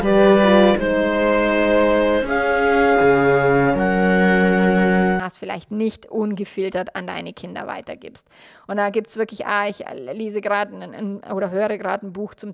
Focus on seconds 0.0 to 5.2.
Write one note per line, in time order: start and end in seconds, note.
0.00 0.74 G3
0.00 0.40 G4
0.00 0.76 B4
0.00 0.77 D5
0.43 0.77 F4
0.77 2.21 G#3
0.77 2.24 D#4
0.77 2.26 C5
0.77 2.25 C5
2.21 2.96 C#4
2.21 5.20 C#4
2.21 3.73 G#4
2.21 3.75 F5
3.00 3.74 C#3
3.73 5.20 F#3
3.73 5.20 A#4
3.73 5.20 F#5